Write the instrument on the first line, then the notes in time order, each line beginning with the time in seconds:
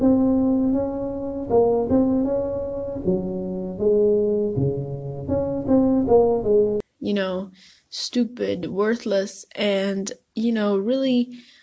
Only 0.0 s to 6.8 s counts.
tuba
0.00 C4
0.72 C#4
1.49 A#3
1.89 C4
2.24 C#4
3.05 F#3
3.78 G#3
4.56 C#3
5.28 C#4
5.67 C4
6.07 A#3
6.43 G#3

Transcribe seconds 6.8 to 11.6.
you know, stupid, worthless, and, you know, really